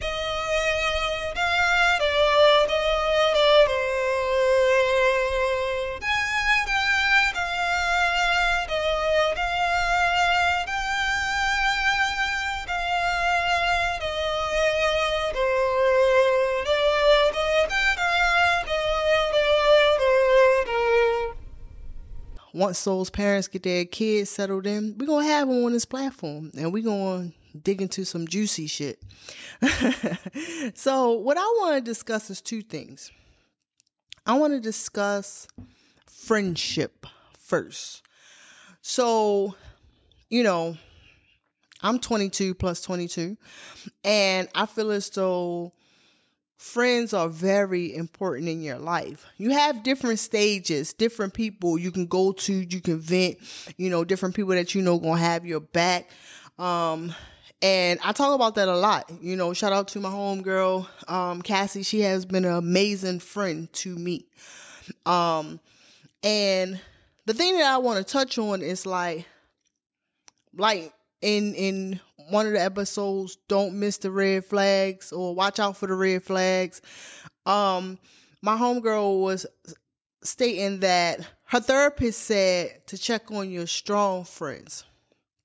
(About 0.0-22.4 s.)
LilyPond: \new Staff \with { instrumentName = "violin" } { \time 4/4 \tempo 4 = 90 dis''2 f''4 d''4 | dis''4 d''8 c''2~ c''8~ | c''4 gis''4 g''4 f''4~ | f''4 dis''4 f''2 |
g''2. f''4~ | f''4 dis''2 c''4~ | c''4 d''4 dis''8 g''8 f''4 | dis''4 d''4 c''4 ais'4 | }